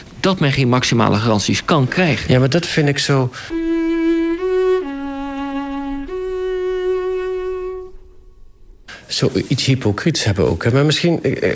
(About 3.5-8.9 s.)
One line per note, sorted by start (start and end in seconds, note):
3.50 4.38 E4
4.38 4.81 F#4
4.81 6.05 C#4
6.08 7.88 F#4